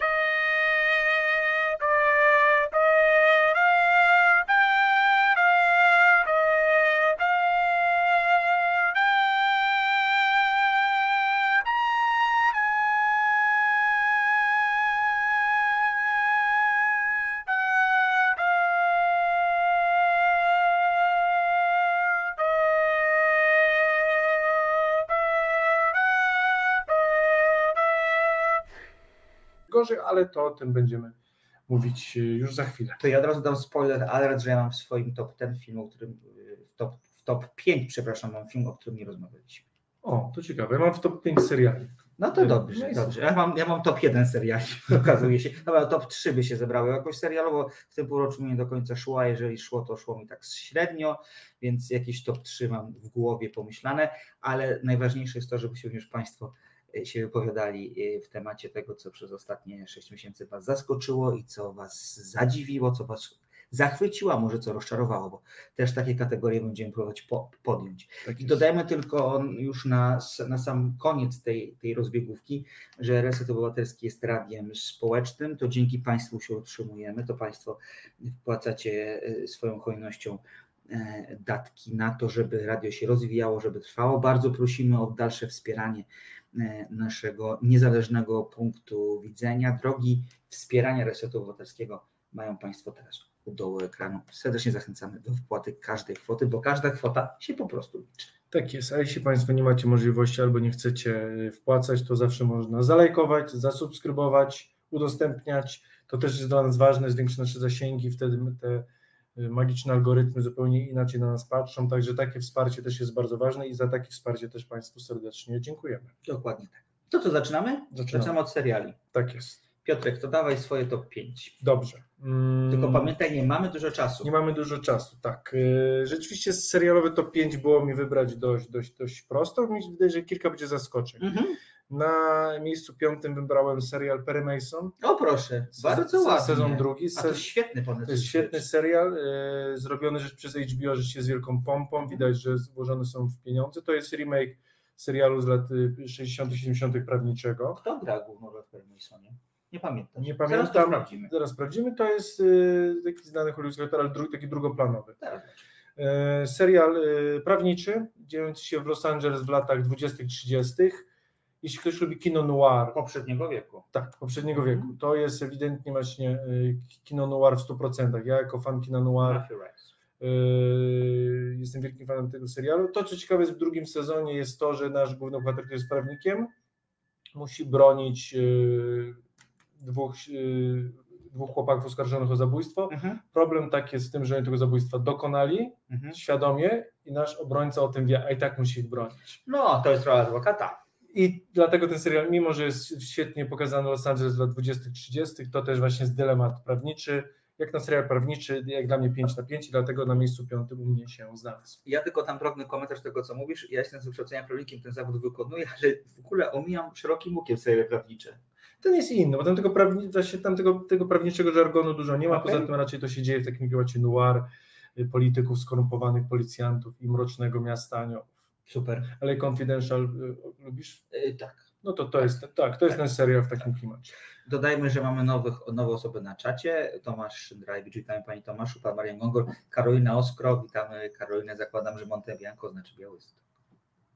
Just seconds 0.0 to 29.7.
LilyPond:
\new Staff \with { instrumentName = "trumpet" } { \time 4/4 \tempo 4 = 67 dis''2 d''4 dis''4 | f''4 g''4 f''4 dis''4 | f''2 g''2~ | g''4 ais''4 gis''2~ |
gis''2.~ gis''8 fis''8~ | fis''8 f''2.~ f''8~ | f''4 dis''2. | e''4 fis''4 dis''4 e''4 | }